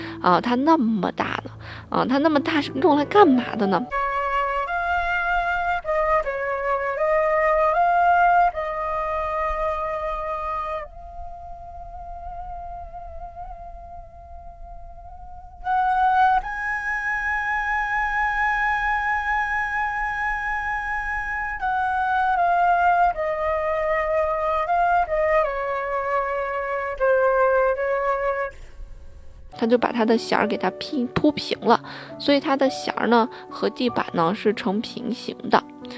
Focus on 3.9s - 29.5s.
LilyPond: \new Staff \with { instrumentName = "flute" } { \time 4/4 \tempo 4 = 78 cis''4 f''4. dis''8 cis''4 | dis''4 f''4 dis''2~ | dis''4 f''2.~ | f''2.~ f''16 fis''8.~ |
fis''16 gis''2.~ gis''8.~ | gis''2. fis''4 | f''4 dis''2 f''8 dis''8 | cis''2 c''4 cis''4 | }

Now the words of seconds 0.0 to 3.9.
啊，它那么大呢，啊，它那么大是用来干嘛的呢？